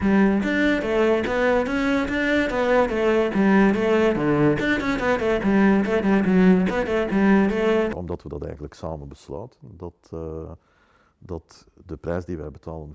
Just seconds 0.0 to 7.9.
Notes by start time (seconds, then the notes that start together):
0.00 G3
0.43 D4
0.81 A3
1.27 B3
1.66 C#4
2.08 D4
2.50 B3
2.89 A3
3.34 G3
3.74 A3
4.15 D3
4.59 D4
4.80 C#4
4.99 B3
5.19 A3
5.43 G3
5.85 A3
6.03 G3
6.25 F#3
6.69 B3
6.86 A3
7.11 G3
7.49 A3